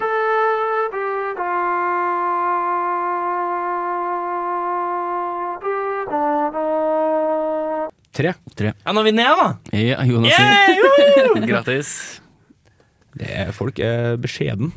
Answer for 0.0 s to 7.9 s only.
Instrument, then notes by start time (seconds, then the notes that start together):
trombone
0.00 A4
0.91 G4
1.37 F4
5.61 G4
6.09 D4
6.52 D#4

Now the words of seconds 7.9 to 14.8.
Tre? Tre. Ja, nå vinner jeg, da! Ja, Jonas. Yeah, Gratis. Det er, folk er beskjeden.